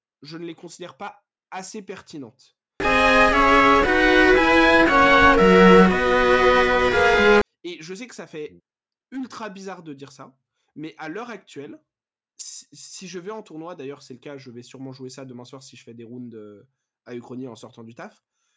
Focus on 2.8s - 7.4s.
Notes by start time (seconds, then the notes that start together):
2.80 C4 G#4 D#5 G#5
3.31 C#4 C#5 E5
3.83 D#4 F#4 B4 F#5
4.32 E4 G#5
4.87 A#3 C#4 C#5 F#5
5.34 F#3 F#4 A#4 E5
5.89 B3 B4 D#5
6.92 A#3 G#4 F5
7.17 G#3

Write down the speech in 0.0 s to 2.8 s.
je ne les considère pas assez pertinente.